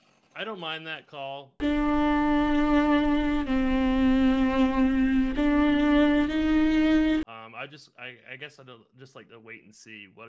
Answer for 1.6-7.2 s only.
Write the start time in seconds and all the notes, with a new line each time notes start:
1.60 D4
3.45 C4
5.36 D4
6.28 D#4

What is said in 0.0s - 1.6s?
I don't mind that call.